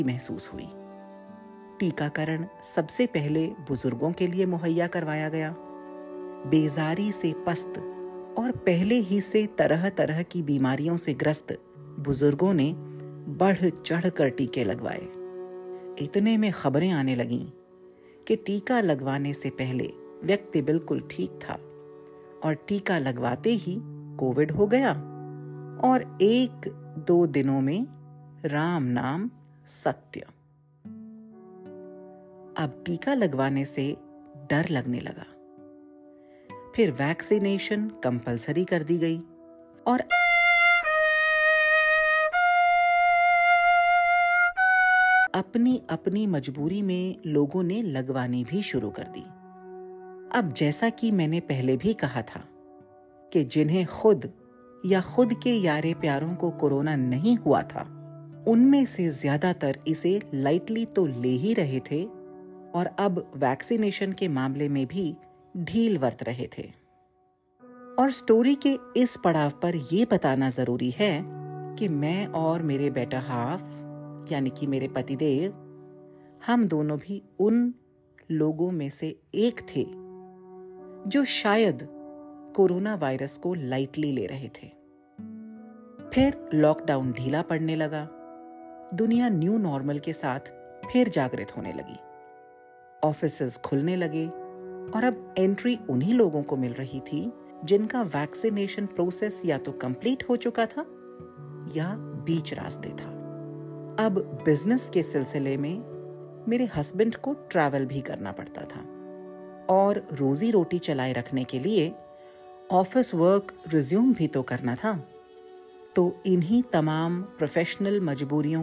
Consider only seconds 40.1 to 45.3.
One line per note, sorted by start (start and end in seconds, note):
40.10 40.83 F5
40.83 42.31 D#5
42.32 44.54 F5
44.55 45.27 F#5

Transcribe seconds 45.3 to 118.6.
अपनी अपनी मजबूरी में लोगों ने लगवानी भी शुरू कर दी। अब जैसा कि मैंने पहले भी कहा था कि जिन्हें खुद या खुद के यारे प्यारों को कोरोना नहीं हुआ था, उनमें से ज़्यादातर इसे लाइटली तो ले ही रहे थे और अब वैक्सीनेशन के मामले में भी ढील वर्त रहे थे। और स्टोरी के इस पड़ाव पर यह बताना ज़रूरी है कि मैं और मेरे बेटा हाफ़ यानी कि मेरे पतिदेव, हम दोनों भी उन लोगों में से एक थे जो शायद कोरोना वायरस को लाइटली ले रहे थे। फिर लॉकडाउन ढीला पड़ने लगा। दुनिया न्यू नॉर्मल के साथ फिर जागृत होने लगी। ऑफ़िस खुलने लगे और अब एंट्री उन्हीं लोगों को मिल रही थी जिनका वैक्सीनेशन प्रोसेस या तो कंप्लीट हो चुका था या बीच रास्ते था। अब बिज़नेस के सिलसिले में मेरे हस्बैंड को ट्रैवल भी करना पड़ता था और रोजी रोटी चलाए रखने के लिए ऑफ़िस वर्क रिज्यूम भी तो करना था। तो इन्हीं तमाम प्रोफेशनल मजबूरियों